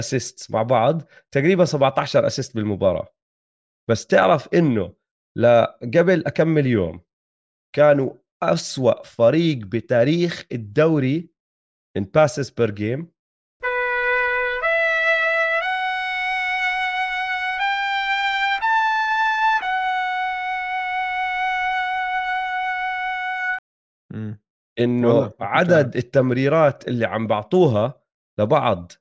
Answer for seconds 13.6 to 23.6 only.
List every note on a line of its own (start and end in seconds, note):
13.62 14.61 B4
14.61 15.60 E5
15.60 17.59 F#5
17.59 18.59 G5
18.60 19.60 A5
19.61 23.59 F#5